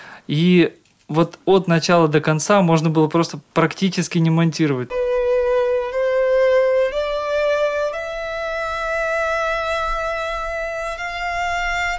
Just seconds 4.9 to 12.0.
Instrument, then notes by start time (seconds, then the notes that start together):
violin
4.90 B4
5.91 C5
6.91 D5
7.92 E5
10.97 F5